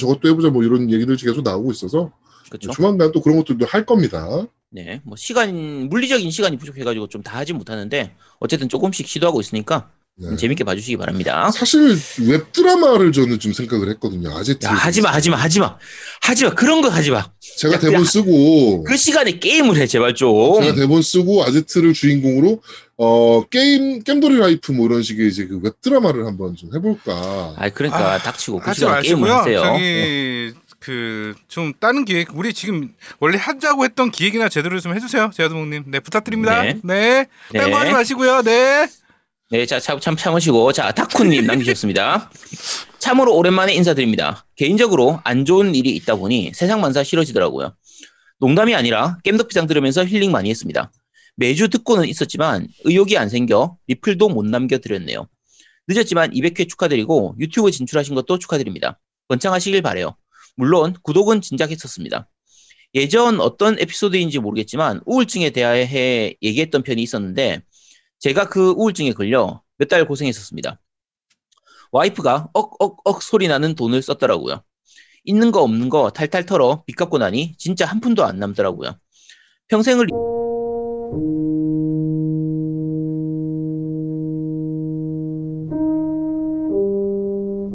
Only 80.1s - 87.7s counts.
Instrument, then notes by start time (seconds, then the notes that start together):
tuba
80.10 A#3
81.12 D#3
85.71 D#4
86.70 G3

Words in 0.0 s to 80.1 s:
저것도 해보자, 뭐 이런 얘기들이 계속 나오고 있어서 그렇죠. 조만간 또 그런 것들도 할 겁니다. 네, 뭐 시간 물리적인 시간이 부족해가지고 좀다 하진 못하는데 어쨌든 조금씩 시도하고 있으니까 네. 재밌게 봐주시기 바랍니다. 사실 웹 드라마를 저는 좀 생각을 했거든요. 아제트. 야, 하지마, 하지마, 하지마, 하지마. 그런 거 하지마. 제가 야, 대본 야. 쓰고 그 시간에 게임을 해, 제발 좀. 제가 대본 쓰고 아제트를 주인공으로 어 게임 겜돌이 라이프 뭐 이런 식의 이제 그웹 드라마를 한번 좀 해볼까. 아, 그러니까 닥치고 그 시간에 게임을. 하세요. 네. 저기 그좀 다른 기획 우리 지금 원래 하자고 했던 기획이나 제대로 좀 해주세요 제아두목님 네 부탁드립니다 네. 네 네. 딴거 하지 마시고요 네 네, 자, 참, 참 참으시고. 자, 타쿠님 남기셨습니다. 참으로 오랜만에 인사드립니다. 개인적으로 안 좋은 일이 있다 보니 세상 만사 싫어지더라고요. 농담이 아니라 겜덕비상 들으면서 힐링 많이 했습니다. 매주 듣고는 있었지만 의욕이 안 생겨 리플도 못 남겨드렸네요. 늦었지만 200회 축하드리고 유튜브 진출하신 것도 축하드립니다. 번창하시길 바래요. 물론 구독은 진작 했었습니다. 예전 어떤 에피소드인지 모르겠지만 우울증에 대해 얘기했던 편이 있었는데 제가 그 우울증에 걸려 몇달 고생했었습니다. 와이프가 억억억 소리 나는 돈을 썼더라고요. 있는 거 없는 거 탈탈 털어 빚 갚고 나니 진짜 한 푼도 안 남더라고요. 평생을